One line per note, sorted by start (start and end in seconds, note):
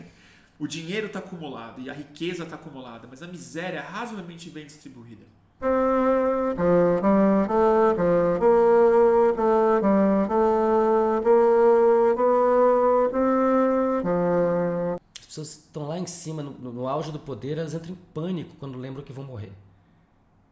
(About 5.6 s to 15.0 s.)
5.61 6.55 C4
6.57 7.01 F3
7.01 7.47 G3
7.47 7.94 A3
7.97 8.39 F3
8.39 9.33 A#3
9.36 9.81 A3
9.81 10.28 G3
10.28 11.22 A3
11.23 12.15 A#3
12.15 13.09 B3
13.12 14.03 C4
14.03 14.97 F3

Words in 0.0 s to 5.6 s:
o dinheiro está acumulado e a riqueza está acumulada, mas a miséria é razoavelmente bem distribuída